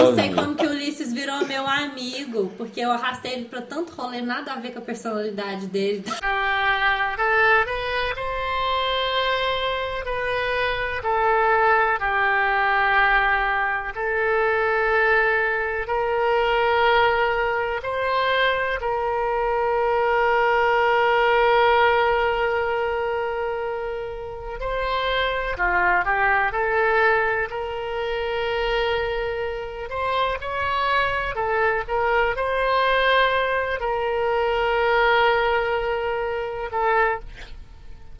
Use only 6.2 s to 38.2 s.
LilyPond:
\new Staff \with { instrumentName = "oboe" } { \time 4/4 \tempo 4 = 62 g'4 a'8 b'8 c''2 | b'4 a'4 g'2 | a'2 ais'2 | c''4 ais'2.~ |
ais'2. c''4 | f'8 g'8 a'4 ais'2~ | ais'8 c''8 cis''4 a'8 ais'8 c''4~ | c''8 ais'2. a'8 | }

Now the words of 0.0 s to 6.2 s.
Eu não sei como que o Ulisses virou meu amigo, porque eu arrastei ele pra tanto rolê, nada a ver com a personalidade dele.